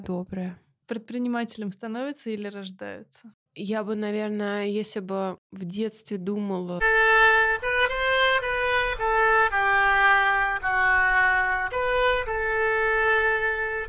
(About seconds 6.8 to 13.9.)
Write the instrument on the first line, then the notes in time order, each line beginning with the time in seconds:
oboe
6.80 A4
7.62 B4
7.88 C5
8.41 B4
8.98 A4
9.50 G4
10.62 F#4
11.71 B4
12.26 A4